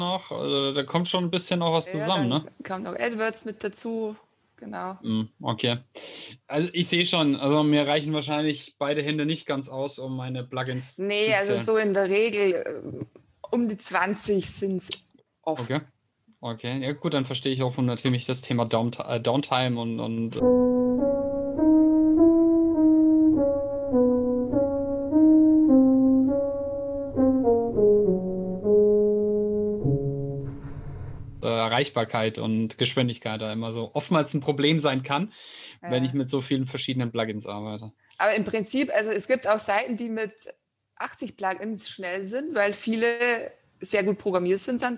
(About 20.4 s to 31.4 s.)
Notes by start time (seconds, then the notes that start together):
20.40 B3
20.97 C#4
21.57 D#4
22.16 E4
22.73 D#4
23.35 C#4
23.92 B3
24.52 C#4
25.11 D#4
25.67 C4
26.26 C#4
27.16 C4
27.43 A#3
27.75 G#3
28.04 F#3
28.62 G#3
29.84 C#3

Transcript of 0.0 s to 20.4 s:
noch. Also da kommt schon ein bisschen auch was ja, zusammen, ne? Kommt noch AdWords mit dazu. Genau. Mm, okay. Also ich sehe schon, also mir reichen wahrscheinlich beide Hände nicht ganz aus, um meine Plugins nee, zu Nee, also so in der Regel äh, um die 20 sind es oft. Okay. Okay, ja gut, dann verstehe ich auch natürlich das Thema äh, Downtime und, und äh,